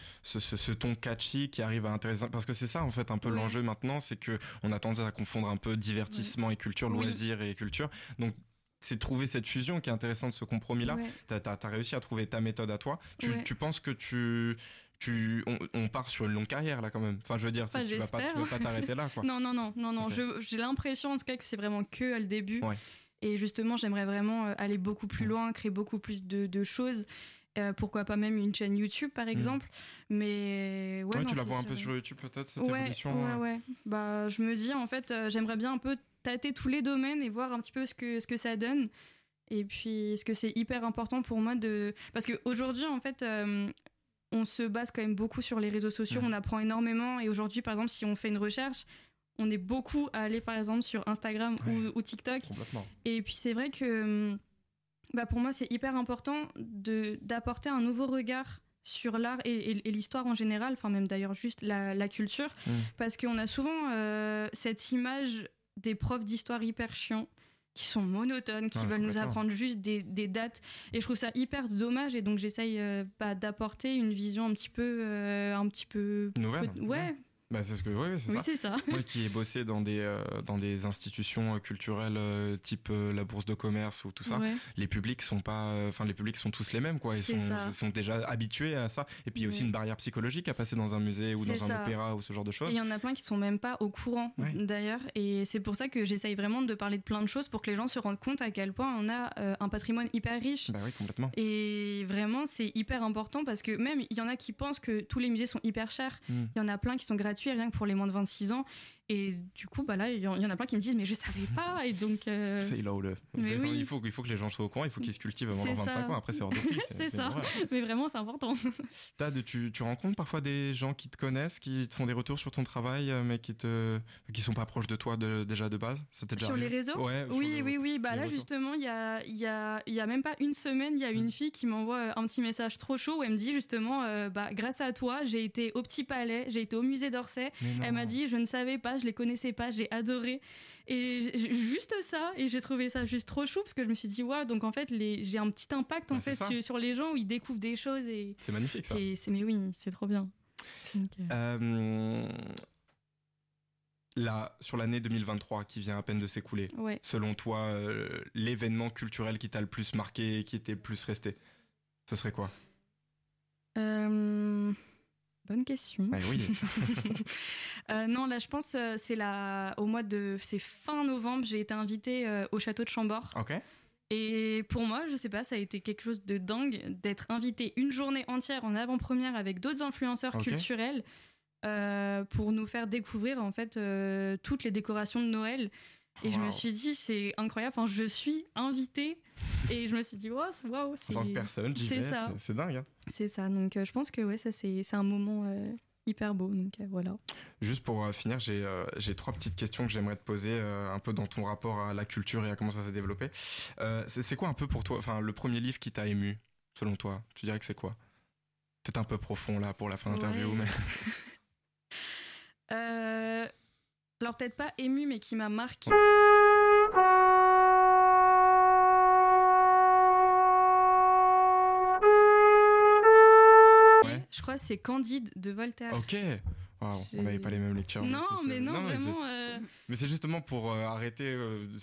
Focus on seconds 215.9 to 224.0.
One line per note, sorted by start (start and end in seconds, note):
215.90 216.89 G#4
216.94 222.01 F#4
222.01 223.02 G#4
223.02 224.02 A4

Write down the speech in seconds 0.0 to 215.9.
ce, ce, ce ton catchy qui arrive à intéresser parce que c'est ça en fait un peu Ouais. l'enjeu maintenant c'est que on a tendance à confondre un peu divertissement et culture Oui. loisir et culture donc c'est de trouver cette fusion qui est intéressante ce compromis là Ouais. t'as as, réussi à trouver ta méthode à toi tu, Ouais. tu penses que tu tu on, on part sur une longue carrière là quand même enfin je veux dire Enfin, tu vas pas tu vas pas t'arrêter là quoi Non, non, non, non, non. J'ai l'impression en tout cas que c'est vraiment que le début. Ouais. Et justement, j'aimerais vraiment euh, aller beaucoup plus loin, créer beaucoup plus de, de choses. Euh, pourquoi pas même une chaîne YouTube, par exemple. Mais ouais, Ouais, non, tu la vois un peu sur YouTube peut-être cette ouais, évolution Ouais, euh, ouais. Bah, je me dis, en fait, euh, j'aimerais bien un peu tâter tous les domaines et voir un petit peu ce que, ce que ça donne. Et puis, ce que c'est hyper important pour moi de. Parce qu'aujourd'hui, en fait, euh, on se base quand même beaucoup sur les réseaux sociaux, Ouais. on apprend énormément. Et aujourd'hui, par exemple, si on fait une recherche, on est beaucoup à aller, par exemple, sur Instagram ou, ou TikTok. Et puis c'est vrai que hum, bah pour moi c'est hyper important d'apporter un nouveau regard sur l'art et, et- et l'histoire en général, enfin même d'ailleurs juste la, la culture, Mm. parce qu'on a souvent euh, cette image des profs d'histoire hyper chiants qui sont monotones, qui Ouais, veulent nous apprendre juste des, des dates. Et je trouve ça hyper dommage. Et donc j'essaye euh, bah, d'apporter une vision un petit peu, euh, un petit peu Nouvelle. Ouais. Bah, c'est ce que ouais, c'est Oui, ça. c'est ça. Moi qui ai bossé dans des euh, dans des institutions euh, culturelles euh, type euh, la bourse de commerce ou tout ça, Ouais. les publics sont pas enfin les publics sont tous les mêmes quoi, ils sont sont déjà habitués à ça et puis il y a aussi une barrière psychologique à passer dans un musée ou dans un opéra ou ce genre de choses. il y en a plein qui sont même pas au courant d'ailleurs. Et c'est pour ça que j'essaye vraiment de parler de plein de choses pour que les gens se rendent compte à quel point on a un patrimoine hyper riche. Bah oui, complètement. Et vraiment, c'est hyper important parce que même il y en a qui pensent que tous les musées sont hyper chers. Il Mm. y en a plein qui sont gratuits rien que pour les moins de 26 ans. Et du coup, bah là, il y en il y en a plein qui me disent mais je savais pas. Et donc. euh, C'est là où le. Oui. Il, faut, il faut que les gens soient au courant, il faut qu'ils se cultivent avant leurs 25 ça. ans. Après, c'est hors de prix. c'est ça. Mais vraiment, c'est important. T'as de- tu, tu rencontres parfois des gens qui te connaissent, qui te font des retours sur ton travail, euh, mais qui te qui sont pas proches de toi de- déjà de base? Ça déjà Sur les réseaux? Ouais. Oui, oui, oui. Bah là, retours. justement, il y a, y, a, y a même pas une semaine, il y a Mm. une fille qui m'envoie euh, un petit message trop chaud où elle me dit justement euh, bah, Grâce à toi, j'ai été au Petit Palais, j'ai été au musée d'Orsay. Elle m'a dit Je ne savais pas, je les connaissais pas, j'ai adoré. Et juste ça, et j'ai trouvé ça juste trop chou parce que je me suis dit Waouh, donc en fait, les- j'ai un petit impact en Bah, fait sur, sur les gens où ils découvrent des choses. et C'est magnifique ça. c'est, Mais oui, c'est trop bien. Euh, Euh, Là, sur l'année 2023 qui vient à peine de s'écouler, Ouais. selon toi, euh, l'événement culturel qui t'a le plus marqué et qui était le plus resté, ce serait quoi? Euh, Bonne question. Ah oui. Euh, non, là, je pense euh, c'est la au mois de c'est fin novembre, j'ai été invitée euh, au château de Chambord. Ok. Et pour moi, je sais pas, ça a été quelque chose de dingue d'être invitée une journée entière en avant-première avec d'autres influenceurs culturels euh, pour nous faire découvrir en fait toutes les décorations de Noël. Et je me suis dit, c'est incroyable. Enfin, je suis invitée et je me suis dit, waouh, c'est- waouh, En c'est. tant que personne, j'y c'est vais, c'est- c'est dingue. hein. C'est ça. Donc, euh, je pense que ouais, ça c'est c'est un moment euh, hyper beau. Donc euh, voilà. Juste pour finir, j'ai trois petites questions que j'aimerais te poser, un peu dans ton rapport à la culture et à comment ça s'est développé. C'est c'est quoi un peu pour toi, enfin, le premier livre qui t'a ému, selon toi? Tu dirais que c'est quoi? Peut-être un peu profond là pour la fin d'interview, Ouais. mais. Euh, alors peut-être pas ému, mais qui m'a marqué.